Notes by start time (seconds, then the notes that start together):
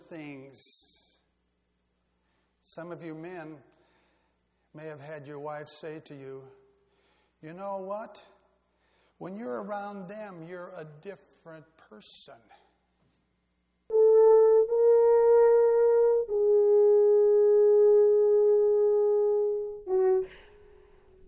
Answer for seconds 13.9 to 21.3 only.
13.90 A4
14.68 A#4
16.28 G#4
19.86 F#4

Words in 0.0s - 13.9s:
things. Some of you men may have had your wife say to you, You know what? When you're around them, you're a different person.